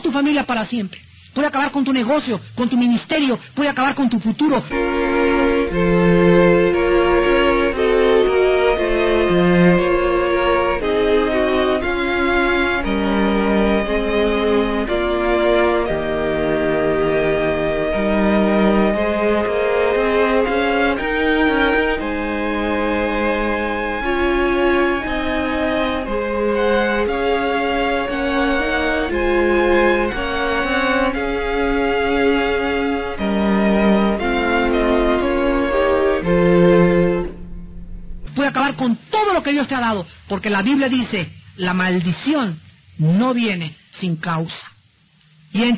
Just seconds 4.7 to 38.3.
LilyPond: <<
  \new Staff \with { instrumentName = "violin" } { \time 4/4 \tempo 4 = 59 ais'4 c''4 cis''4 dis''4~ | dis''4 cis''4 dis''4 f''4 | dis''2 d''4 dis''4~ | dis''2.~ dis''8 f''8 |
g''4 gis''2.~ | gis''4. fis''8 f''4 fis''4 | gis''4 fis''4 f''2 | dis''4 f''8 dis''8 cis''4 c''4 | }
  \new Staff \with { instrumentName = "violin" } { \time 4/4 f'4 a'4 ais'4 a'8 ais'8 | c''4. ais'8 gis'8 fis'8 f'4 | ais'4 gis'4 f'4 g'4~ | g'4 ais'4 c''2 |
ais'4 c''2 cis''4 | dis''4 c''4 cis''2 | c''4 cis''4 gis'2 | ais'4 f'4. g'8 a'4 | }
  \new Staff \with { instrumentName = "viola" } { \time 4/4 cis'4 f'2 fis'4 | f'2 dis'4 cis'4~ | cis'4 c'4 ais2~ | ais4 dis'4 gis'2 |
dis'2. f'4 | dis'4 gis'2 cis'8 dis'8 | f'4 cis'2.~ | cis'4 c'4 cis'8 dis'8 f'4 | }
  \new Staff \with { instrumentName = "cello" } { \time 4/4 ais4 f4 ais8 cis'8 c'8 ais8 | a8 f8 ais4 c'4 cis'4 | g4 gis4 ais4 dis4~ | dis4 g4 gis8 ais8 c'8 cis'8 |
dis'8 cis'16 dis'16 gis2 cis'4 | c'4 gis4 cis'4 ais4 | gis4 ais8 c'8 cis'2 | g4 a4 ais4 f4 | }
>>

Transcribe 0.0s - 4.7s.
tu familia para siempre. Puede acabar con tu negocio, con tu ministerio, puede acabar con tu futuro,